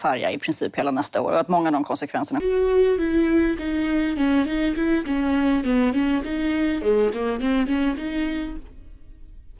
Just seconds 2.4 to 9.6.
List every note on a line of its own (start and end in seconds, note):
2.40 2.98 F#4
2.98 3.57 E4
3.58 4.16 D#4
4.16 4.45 C#4
4.45 4.74 D#4
4.75 5.05 E4
5.06 5.64 C#4
5.64 5.93 B3
5.93 6.22 C#4
6.24 6.81 D#4
6.81 7.11 G#3
7.13 7.40 A#3
7.40 7.66 C4
7.66 7.96 C#4
7.96 8.55 D#4